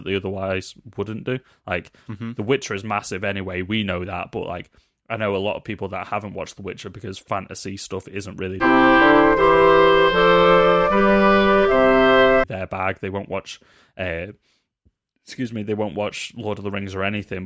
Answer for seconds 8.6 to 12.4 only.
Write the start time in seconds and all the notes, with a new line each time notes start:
8.60 C3 E4 G4 C5
8.99 D3
9.36 E3 G4 C5
10.11 F3 A4 D5
10.89 G3 G4 B4
11.67 C3 C5 E5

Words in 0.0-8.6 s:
they otherwise wouldn't do. Like Mhm. The Witcher is massive anyway. We know that, but like I know a lot of people that haven't watched The Witcher because fantasy stuff isn't really